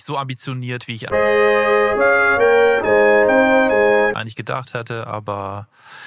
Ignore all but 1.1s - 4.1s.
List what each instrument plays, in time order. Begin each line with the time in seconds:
1.10 tuba G#3, trombone G#4, horn C5, trumpet D#5
1.95 tuba C#4, horn C#5, trumpet F5
2.36 tuba A#3, trombone A#4, trumpet G5
2.80 tuba G#3, trombone D#4, horn C5, trumpet G#5
3.27 tuba C4, trumpet G5
3.69 tuba G#3, trumpet G#5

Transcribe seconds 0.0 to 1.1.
so ambitioniert, wie ich